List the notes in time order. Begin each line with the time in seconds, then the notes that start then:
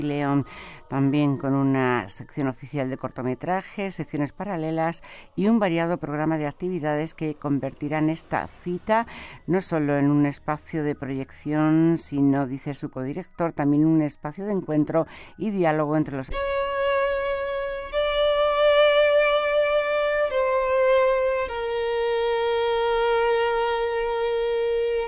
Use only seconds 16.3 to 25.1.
16.32 C#5
17.91 D5
20.30 C5
21.48 A#4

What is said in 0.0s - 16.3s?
León. También con una sección oficial de cortometrajes, secciones paralelas y un variado programa de actividades que convertirán esta cita no solo en un espacio de proyección, sino, dice su codirector, también un espacio de encuentro y diálogo entre los